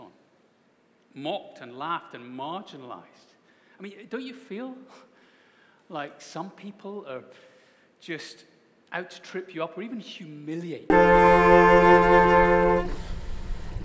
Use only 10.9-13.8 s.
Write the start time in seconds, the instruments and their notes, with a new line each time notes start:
10.90 bassoon F3, cello F4, flute A4 C5